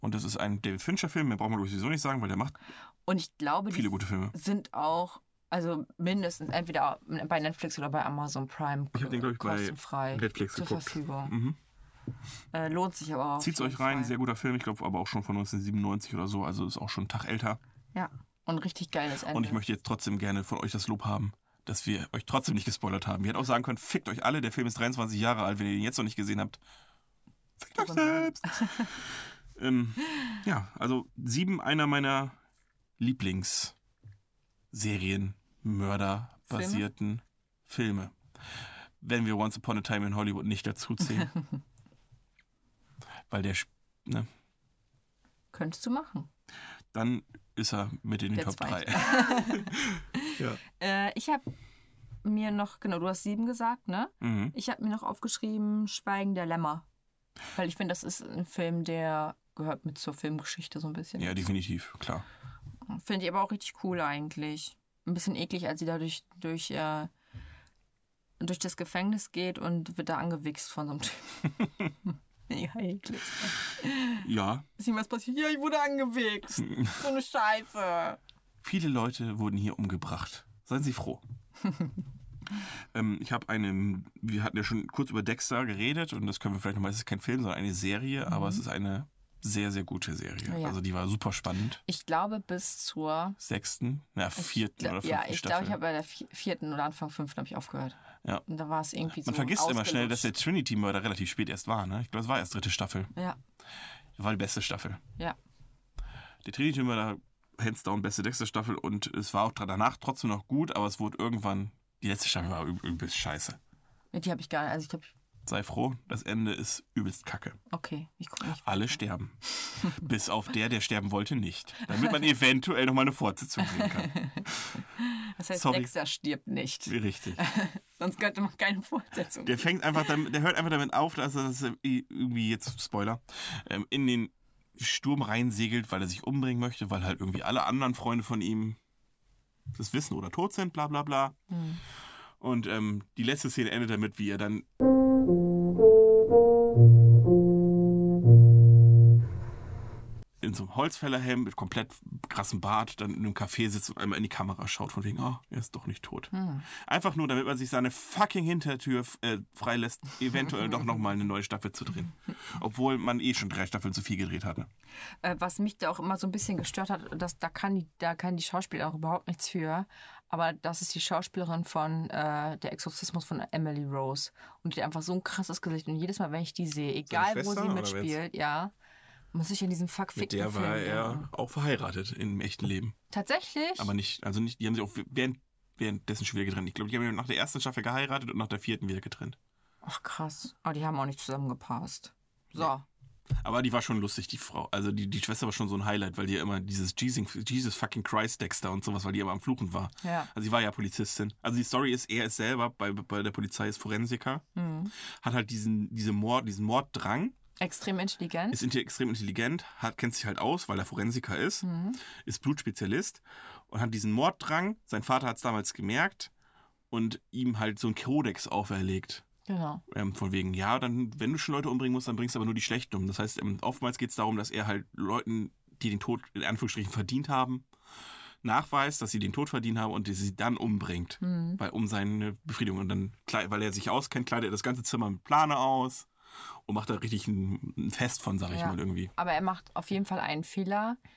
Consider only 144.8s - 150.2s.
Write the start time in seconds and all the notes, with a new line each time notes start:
144.80 C4
145.26 F3
145.78 A3
146.29 A#3
146.74 A#2
147.25 F3
148.23 A#2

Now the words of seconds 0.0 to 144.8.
Und das ist ein David Fincher-Film, mehr braucht man sowieso nicht sagen, weil der macht Und ich glaube, viele die gute Filme. sind auch, also mindestens entweder bei Netflix oder bei Amazon Prime Ich den, ich, bei kostenfrei Netflix zur geguckt. Verfügung. Mhm. Äh, lohnt sich aber auch. Zieht's euch rein, sehr guter Film, ich glaube aber auch schon von 1997 oder so, also ist auch schon einen Tag älter. Ja, und richtig geiles Ende. Und ich möchte jetzt trotzdem gerne von euch das Lob haben, dass wir euch trotzdem nicht gespoilert haben. Wir hätten auch sagen können, fickt euch alle, der Film ist 23 Jahre alt, wenn ihr den jetzt noch nicht gesehen habt. Fickt euch selbst. ähm, ja, also sieben einer meiner Lieblingssserien, Mörder-basierten Filme. Wenn wir Once Upon a Time in Hollywood nicht dazu zählen. Weil der, ne, Könntest du machen. Dann ist er mit in den Der Top 3. zweite. ja. Äh, ich habe mir noch, genau, du hast sieben gesagt, ne? Mhm. Ich habe mir noch aufgeschrieben, Schweigen der Lämmer. Weil ich finde, das ist ein Film, der gehört mit zur Filmgeschichte so ein bisschen. ja, definitiv, klar. Finde ich aber auch richtig cool eigentlich. Ein bisschen eklig, als sie da durch, durch, äh, durch das Gefängnis geht und wird da angewichst von so einem Typen. Mega eklig. Ja, Ist ihm was passiert? Ja, ich wurde angewichst. so eine Scheiße. viele Leute wurden hier umgebracht. Seien Sie froh. ähm, ich habe eine, wir hatten ja schon kurz über Dexter geredet und das können wir vielleicht nochmal, es ist kein Film, sondern eine Serie, aber es ist eine sehr, sehr gute Serie. Ja. Also die war super spannend. Ich glaube, bis zur Sechsten, na, vierten oder fünften Ja, ich glaube, Staffel. ich habe bei der vi- vierten oder Anfang fünften habe ich aufgehört. Ja. Und da war es irgendwie so Man vergisst immer schnell, dass der. Trinity-Mörder relativ spät erst war. Ne? Ich glaube, es war erst dritte Staffel. Ja, Das war die beste Staffel. ja. Der Trinity-Mörder, hands down, beste Dexter-Staffel und es war auch danach trotzdem noch gut, aber es wurde irgendwann, die letzte Staffel war üb- übelst scheiße. Die habe ich gar nicht. Also ich glaube, Sei froh, das Ende ist übelst kacke. okay, ich gucke nicht. Alle sterben. Bis auf der, der sterben wollte, nicht. Damit man eventuell nochmal eine Fortsetzung sehen kann. Das heißt, Sorry. Dexter stirbt nicht. Richtig. Sonst könnte man keine Fortsetzung. Der fängt einfach damit, der hört einfach damit auf, dass er das irgendwie jetzt, Spoiler, ähm, in den Sturm reinsegelt, weil er sich umbringen möchte, weil halt irgendwie alle anderen Freunde von ihm das wissen oder tot sind, bla bla bla. Und ähm, die letzte Szene endet damit, wie er dann